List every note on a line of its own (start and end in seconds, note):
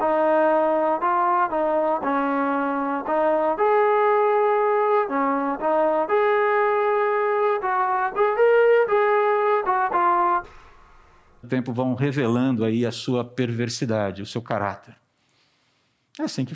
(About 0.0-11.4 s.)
0.00 1.01 D#4
1.01 1.50 F4
1.50 2.01 D#4
2.03 3.04 C#4
3.06 3.57 D#4
3.57 5.08 G#4
5.08 5.59 C#4
5.60 6.08 D#4
6.08 7.61 G#4
7.61 8.12 F#4
8.15 8.36 G#4
8.36 8.87 A#4
8.87 9.64 G#4
9.65 9.91 F#4
9.92 10.43 F4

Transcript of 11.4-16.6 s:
tempo vão revelando aí a sua perversidade, o seu caráter. É assim que